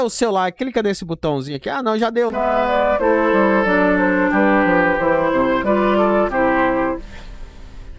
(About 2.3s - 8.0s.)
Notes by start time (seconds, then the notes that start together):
2.30 G#3 B3 B4 E5
2.67 D5
2.99 A3 E4 A4 C5
3.32 G3
3.64 F#3 D4 D5
3.98 C5
4.30 G3 G4 B4
4.64 F3
4.98 E3 E4 C5
5.31 C3 C5
5.62 G3 F4 B4 D5
5.97 A4
6.28 C3 E4 G4 C5